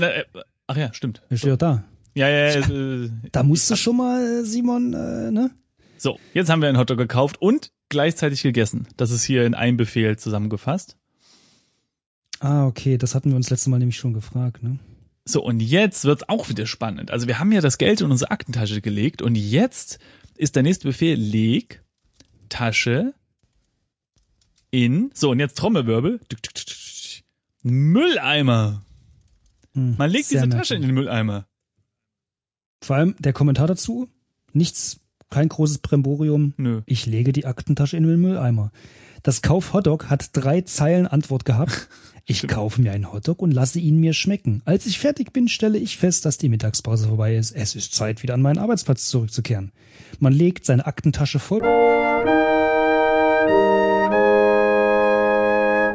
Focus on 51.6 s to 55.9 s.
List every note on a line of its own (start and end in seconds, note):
51.60 52.22 A#3
51.60 52.22 D4
51.60 54.09 A#4
51.60 52.24 F5
52.22 55.94 D#4
52.22 53.48 D#4
52.22 53.47 G5
53.47 54.09 G3
53.47 54.08 A#5
54.09 55.94 G#3
54.09 55.94 C5
54.09 55.94 G#5